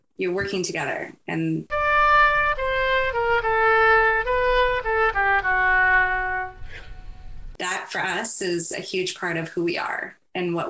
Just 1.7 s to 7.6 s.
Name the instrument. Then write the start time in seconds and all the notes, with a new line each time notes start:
oboe
1.70 D5
2.57 C5
3.13 A#4
3.42 A4
4.25 B4
4.84 A4
5.14 G4
5.42 F#4